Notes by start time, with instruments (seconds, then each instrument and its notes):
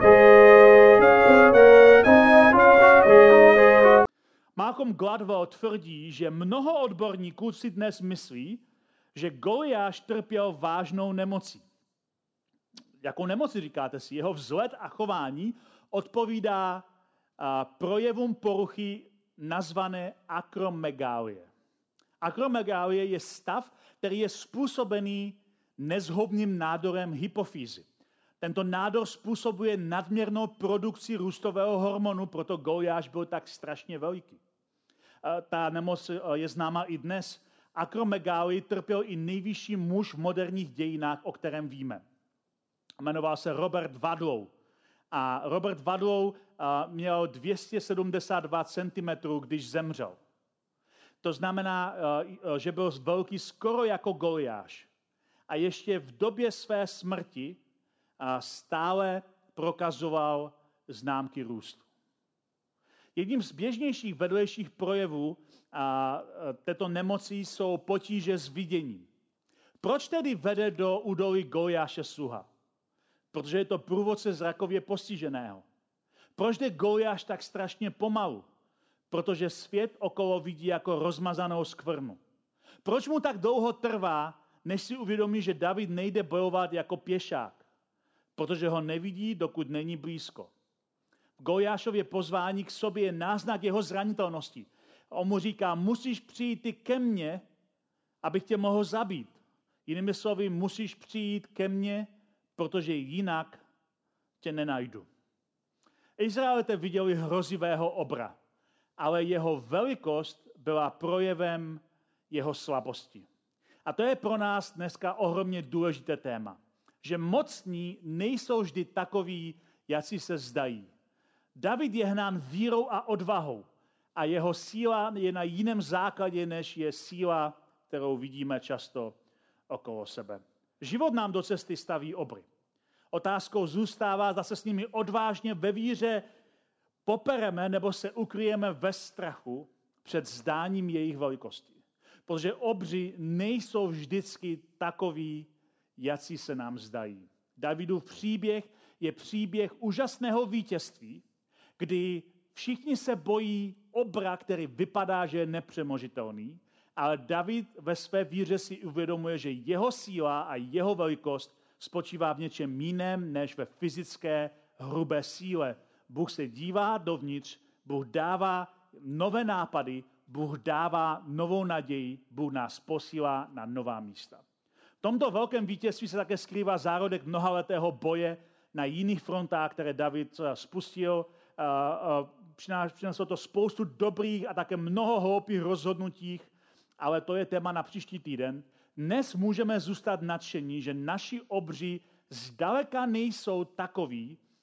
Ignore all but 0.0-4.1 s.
0.00 tuba G#3, trombone G#4, horn C5, trumpet D#5
0.98 tuba C#4, horn C#5, trumpet F5
1.27 tuba C4
1.52 tuba A#3, trombone A#4, trumpet F#5
2.03 tuba C4, trombone D#4, horn D#5, trumpet G#5
2.52 tuba C#4, trombone F4, horn C#5, trumpet F5
2.81 trombone F#4
3.01 tuba G#3, trumpet D#5
3.09 trombone G#4
3.30 trombone D#4
3.54 trombone G#4, horn C5
3.83 trombone F#4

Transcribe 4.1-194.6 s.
Malcolm Gladwell tvrdí, že mnoho odborníků si dnes myslí, že Goliáš trpěl vážnou nemocí. Jakou nemoci říkáte si? Jeho vzhled a chování odpovídá projevům poruchy nazvané akromegálie. Akromegálie je stav, který je způsobený nezhobným nádorem hypofýzy. Tento nádor způsobuje nadměrnou produkci růstového hormonu, proto Goliáš byl tak strašně veliký. Ta nemoc je známa i dnes. Akromegálii trpěl i nejvyšší muž v moderních dějinách, o kterém víme. Jmenoval se Robert Vadlow. A Robert Vadlow měl 272 cm, když zemřel. To znamená, že byl velký skoro jako Goliáš. A ještě v době své smrti stále prokazoval známky růstu. Jedním z běžnějších vedlejších projevů této nemoci jsou potíže s viděním. Proč tedy vede do údolí Goliáše sluha? Protože je to průvodce zrakově postiženého. Proč jde Goliáš tak strašně pomalu? Protože svět okolo vidí jako rozmazanou skvrnu. Proč mu tak dlouho trvá, než si uvědomí, že David nejde bojovat jako pěšák? Protože ho nevidí, dokud není blízko. V Goliášově pozvání k sobě je náznak jeho zranitelnosti. On mu říká, musíš přijít ty ke mně, abych tě mohl zabít. Jinými slovy, musíš přijít ke mně, protože jinak tě nenajdu. Izraelité viděli hrozivého obra, ale jeho velikost byla projevem jeho slabosti. A to je pro nás dneska ohromně důležité téma. Že mocní nejsou vždy takoví, jak si se zdají. David je hnán vírou a odvahou a jeho síla je na jiném základě, než je síla, kterou vidíme často okolo sebe. Život nám do cesty staví obry. Otázkou zůstává, zda se s nimi odvážně ve víře popereme nebo se ukryjeme ve strachu před zdáním jejich velikosti. Protože obři nejsou vždycky takový, jací se nám zdají. Davidův příběh je příběh úžasného vítězství, kdy všichni se bojí obra, který vypadá, že je nepřemožitelný, ale David ve své víře si uvědomuje, že jeho síla a jeho velikost spočívá v něčem jiném než ve fyzické hrubé síle. Bůh se dívá dovnitř, Bůh dává nové nápady, Bůh dává novou naději, Bůh nás posílá na nová místa. V tomto velkém vítězství se také skrývá zárodek mnohaletého boje na jiných frontách, které David eh, spustil. Eh, eh, přineslo to spoustu dobrých a také mnoho hloupých rozhodnutí, ale to je téma na příští týden. Dnes můžeme zůstat nadšení, že naši obři zdaleka nejsou takoví,